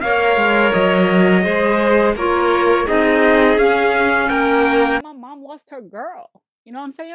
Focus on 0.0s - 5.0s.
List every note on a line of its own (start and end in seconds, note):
0.00 0.36 A#3
0.00 1.42 A#4
0.00 1.43 C#5
0.00 0.71 F5
0.36 0.72 G#3
0.72 1.45 F#3
0.72 2.15 D#5
1.42 2.15 G#3
1.42 2.14 G#4
1.42 2.14 C5
2.15 2.86 A#3
2.15 2.86 F4
2.15 2.85 A#4
2.15 2.87 C#5
2.85 3.57 C4
2.85 3.57 D#4
2.85 4.28 G#4
2.85 3.58 D#5
3.57 4.29 C#4
3.57 5.01 C#4
3.57 4.28 F5
4.28 5.01 A#3
4.28 5.00 A#4
4.28 5.00 G5